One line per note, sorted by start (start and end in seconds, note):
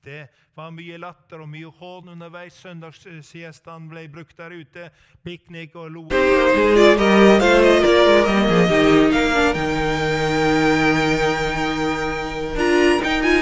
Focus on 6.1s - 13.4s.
6.10 6.31 C4
6.10 6.75 D#4
6.10 6.50 G4
6.10 6.75 C5
6.32 6.53 A#3
6.54 6.97 G#3
6.54 6.98 G#4
6.75 6.96 F4
6.75 6.97 D5
6.97 7.40 G3
6.97 7.40 G4
6.97 7.39 A#4
6.97 7.40 D#5
7.39 7.83 A3
7.39 8.25 F4
7.39 7.79 C5
7.39 7.61 F5
7.62 7.83 D#5
7.79 8.05 A#3
7.79 8.44 A#4
7.79 8.24 D5
8.05 8.26 G#3
8.24 8.48 G3
8.24 8.68 A#3
8.24 9.10 D#5
8.48 8.68 F3
8.48 8.68 G#4
8.68 9.11 D#3
8.68 9.34 D#4
8.68 9.11 G4
9.11 9.54 A#3
9.11 13.41 A#4
9.11 9.54 F5
9.34 9.54 D4
9.54 12.55 D#3
9.54 12.56 D#4
9.54 12.56 G5
12.55 12.98 D4
12.55 13.00 F4
12.55 13.01 A#5
13.00 13.21 D#4
13.00 13.41 D#4
13.00 13.22 G5
13.22 13.41 F4
13.22 13.41 G#5